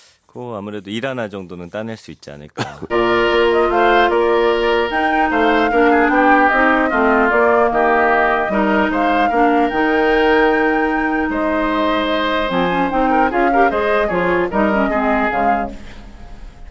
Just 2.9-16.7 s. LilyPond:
<<
  \new Staff \with { instrumentName = "flute" } { \time 4/4 \tempo 4 = 150 d''4. dis''8 f''4 d''4~ | d''4 g''4 f''2 | g''4 dis''2 d''4 | dis''2. f''4~ |
f''4 g''2.~ | g''4 dis''2. | gis''4 g''4 f''4 dis''4 | cis''4 dis''2 f''4 | }
  \new Staff \with { instrumentName = "oboe" } { \time 4/4 ais'2 c''4 ais'4~ | ais'2 c''4 ais'8 gis'8 | g'2 f'2 | g'2 ais'4 c''4 |
ais'1~ | ais'4 c''2.~ | c''4. ais'8 gis'8 ais'8 c''4 | gis'4 ais'4 gis'2 | }
  \new Staff \with { instrumentName = "clarinet" } { \time 4/4 f'1~ | f'4 dis'2 d'4~ | d'4 dis'4 c'4 ais4~ | ais2 dis'2 |
d'4 dis'2.~ | dis'1 | c'8 cis'8 dis'4 f'8 g'8 gis'4 | f'4 dis'8 cis'8 c'4 gis4 | }
  \new Staff \with { instrumentName = "bassoon" } { \time 4/4 ais,4 ais4 a4 ais4~ | ais4 dis'4 a4 ais4 | b4 c'4 a4 ais4 | dis2 g4 gis4 |
ais4 dis2.~ | dis4 gis2. | f4 c'4 cis'4 gis4 | f4 g4 gis4 cis4 | }
>>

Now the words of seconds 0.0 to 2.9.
그 아무래도 일 하나 정도는 따낼 수 있지 않을까.